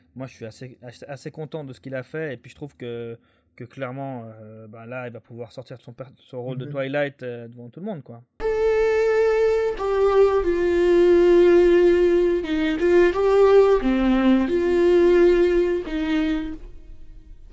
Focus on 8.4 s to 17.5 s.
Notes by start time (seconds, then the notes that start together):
8.40 A4
9.78 G4
10.43 F4
12.43 D#4
12.79 F4
13.13 G4
13.81 C4
14.48 F4
15.86 D#4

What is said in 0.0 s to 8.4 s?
Moi, je suis assez, assez content de ce qu'il a fait. Et puis, je trouve que, que clairement, euh, ben là, il va pouvoir sortir de son, son rôle de mhm. Twilight devant tout le monde, quoi